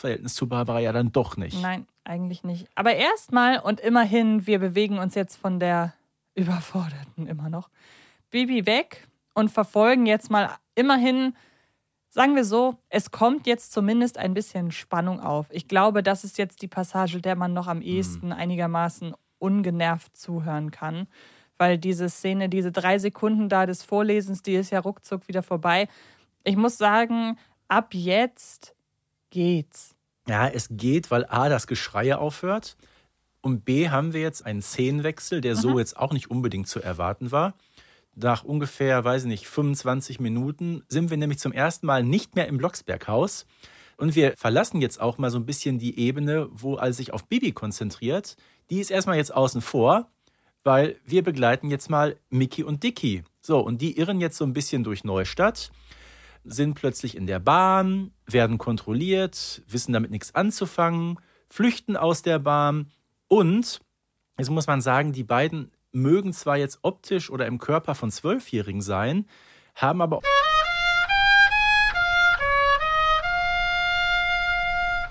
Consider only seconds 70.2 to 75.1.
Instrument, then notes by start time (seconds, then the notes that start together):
oboe
70.24 C#5
70.42 D#5
70.64 F5
71.08 G5
71.50 G#5
71.94 F5
72.39 C#5
72.79 D#5
73.22 F5